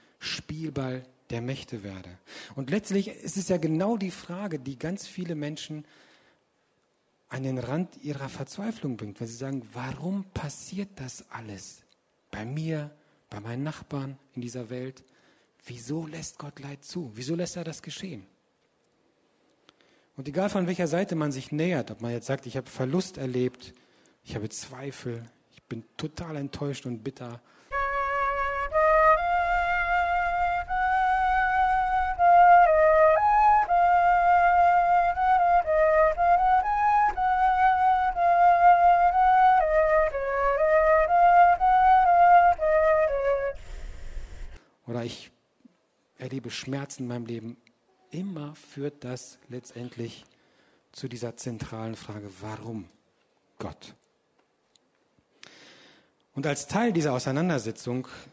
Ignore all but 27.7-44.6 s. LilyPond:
\new Staff \with { instrumentName = "flute" } { \time 4/4 \tempo 4 = 121 cis''2 dis''4 f''4~ | f''2 fis''2~ | fis''4 f''4 dis''4 gis''4 | f''2. fis''8 f''8 |
dis''4 f''8 fis''8 gis''4 fis''4~ | fis''4 f''2 fis''4 | dis''4 cis''4 dis''4 f''4 | fis''4 f''4 dis''4 cis''4 | }